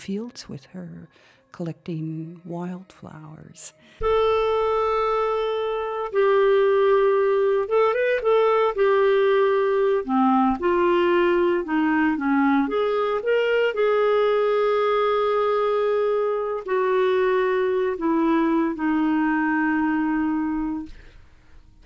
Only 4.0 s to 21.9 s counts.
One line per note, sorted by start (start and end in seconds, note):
4.01 6.11 A4
6.12 7.68 G4
7.68 7.94 A4
7.94 8.20 B4
8.22 8.74 A4
8.75 10.04 G4
10.04 10.57 C4
10.59 11.64 F4
11.64 12.17 D#4
12.17 12.68 C#4
12.68 13.20 G#4
13.22 13.74 A#4
13.74 16.63 G#4
16.65 17.97 F#4
17.97 18.75 E4
18.75 20.85 D#4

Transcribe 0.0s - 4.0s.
fields with her, collecting wildflowers,